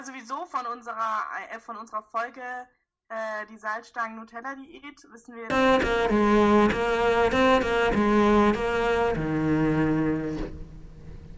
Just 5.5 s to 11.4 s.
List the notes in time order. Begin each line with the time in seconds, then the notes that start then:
5.50 C4
5.82 A#3
6.09 G#3
6.71 A#3
7.32 C4
7.62 A#3
7.94 G#3
8.54 A#3
9.15 D#3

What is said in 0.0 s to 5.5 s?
sowieso von unserer, äh, von unserer Folge, äh, die Salzstangen-Nutella-Diät, wissen wir,